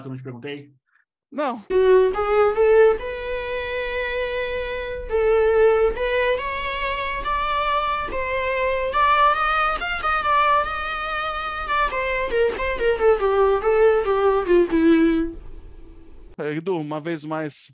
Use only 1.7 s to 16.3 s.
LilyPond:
\new Staff \with { instrumentName = "viola" } { \time 4/4 \tempo 4 = 141 fis'4 gis'4 a'4 b'4~ | b'1 | a'2 b'4 cis''4~ | cis''4 d''2 c''4~ |
c''4 d''4 dis''4 f''8 dis''8 | d''4 dis''2~ dis''8 d''8 | c''4 ais'8 c''8 ais'8 a'8 g'4 | a'4 g'4 f'8 e'4. | }